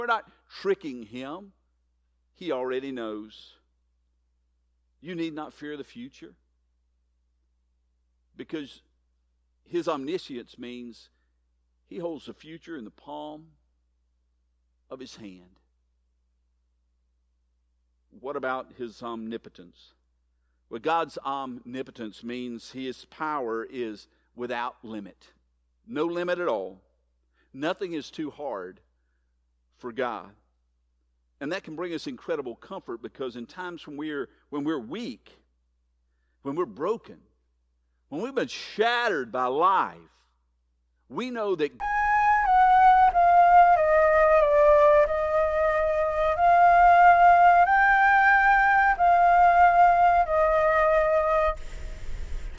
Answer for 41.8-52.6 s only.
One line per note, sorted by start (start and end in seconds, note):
41.80 42.45 G#5
42.45 43.10 F#5
43.13 43.76 F5
43.76 44.41 D#5
44.41 45.06 D5
45.06 46.36 D#5
46.36 47.65 F5
47.65 48.96 G5
48.97 50.25 F5
50.25 51.56 D#5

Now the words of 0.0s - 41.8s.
We're not tricking Him. He already knows. You need not fear the future because his omniscience means he holds the future in the palm of his hand. What about his omnipotence? Well, God's omnipotence means his power is without limit. No limit at all. Nothing is too hard for God. And that can bring us incredible comfort because in times when we're, when we're weak, when we're broken, when we've been shattered by life, we know that